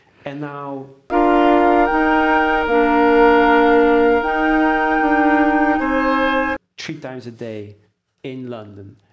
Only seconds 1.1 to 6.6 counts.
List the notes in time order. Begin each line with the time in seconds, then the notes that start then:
1.10 D4 F4 A#4 F5
1.85 D#4 G5
1.91 D#4
2.66 A#3 D4 F5
4.22 D#4 G5
5.00 D4
5.78 C4 C5 G#5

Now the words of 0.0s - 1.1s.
And now,